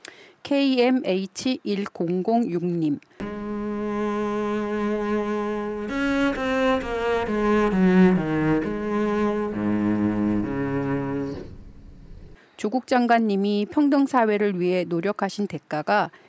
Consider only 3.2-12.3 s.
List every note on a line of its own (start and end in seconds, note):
3.20 5.89 G#3
5.89 6.34 C#4
6.35 6.81 C4
6.82 7.27 A#3
7.27 7.71 G#3
7.71 8.16 F#3
8.16 8.61 D#3
8.64 9.53 G#3
9.53 10.43 G#2
10.43 11.34 C#3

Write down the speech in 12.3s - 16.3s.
조국 장관님이 평등사회를 위해 노력하신 대가가